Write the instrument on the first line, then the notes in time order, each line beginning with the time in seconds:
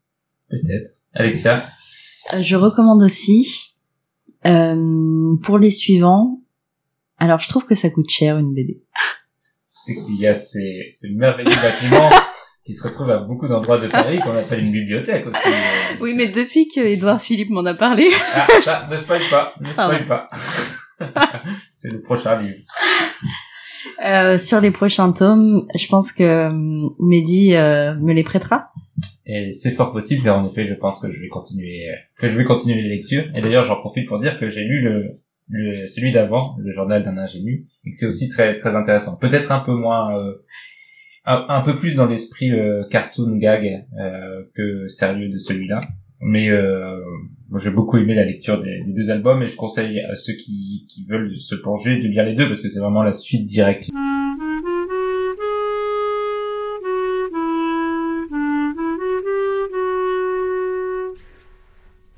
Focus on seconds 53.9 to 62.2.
clarinet
53.90 C#4
54.36 D#4
54.62 F4
54.86 F#4
55.37 G#4
56.80 F#4
57.30 E4
58.27 D4
58.74 E4
58.97 F#4
59.22 G4
59.69 F#4